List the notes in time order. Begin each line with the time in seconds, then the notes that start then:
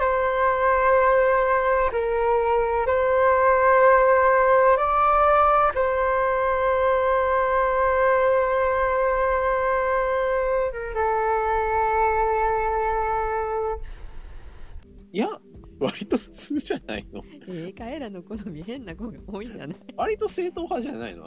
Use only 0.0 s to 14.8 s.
0.00 C5
1.92 A#4
2.86 C5
4.77 D5
5.74 C5
10.71 A#4
10.94 A4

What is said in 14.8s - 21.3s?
いや、割と普通じゃないの。えー、カエラの好み変な子が多いじゃない。割と正統派じゃないの？